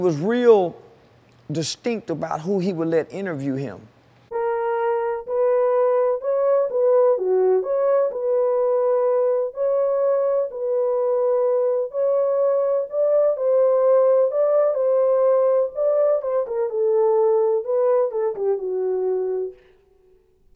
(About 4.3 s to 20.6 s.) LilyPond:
\new Staff \with { instrumentName = "horn" } { \time 4/4 \tempo 4 = 126 ais'2 b'2 | cis''4 b'4 fis'4 cis''4 | b'2. cis''4~ | cis''4 b'2. |
cis''2 d''4 c''4~ | c''4 d''4 c''2 | d''4 c''8 ais'8 a'2 | b'4 a'8 g'8 fis'2 | }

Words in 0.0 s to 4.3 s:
was real distinct about who he would let interview him.